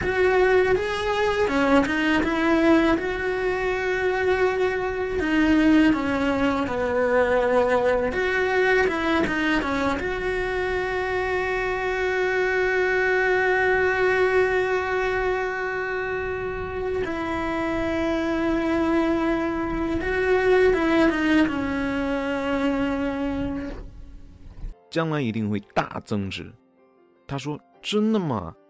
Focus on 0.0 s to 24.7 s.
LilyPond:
\new Staff \with { instrumentName = "cello" } { \time 4/4 \tempo 4 = 81 fis'4 gis'4 cis'8 dis'8 e'4 | fis'2. dis'4 | cis'4 b2 fis'4 | e'8 dis'8 cis'8 fis'2~ fis'8~ |
fis'1~ | fis'2. e'4~ | e'2. fis'4 | e'8 dis'8 cis'2. | }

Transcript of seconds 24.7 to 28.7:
将来一定会大增值。”他说：“真的吗？”